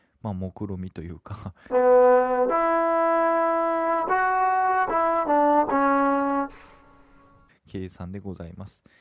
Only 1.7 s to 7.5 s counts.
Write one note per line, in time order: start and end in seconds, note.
1.70 2.49 B3
2.49 4.06 E4
4.09 4.88 F#4
4.89 5.26 E4
5.26 5.66 D4
5.70 6.49 C#4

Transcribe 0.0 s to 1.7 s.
まあ目論みというか